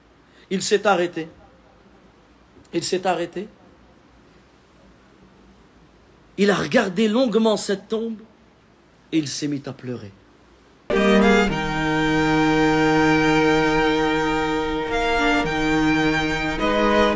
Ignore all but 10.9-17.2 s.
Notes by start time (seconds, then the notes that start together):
10.90 G3 A#3 G4 D#5
11.21 G#4 F5
11.48 D#3 D#4 A#4 G5
14.87 A#3 F5
15.18 D4
15.44 D#3 D#4 G5
16.58 G#3 B4 D#5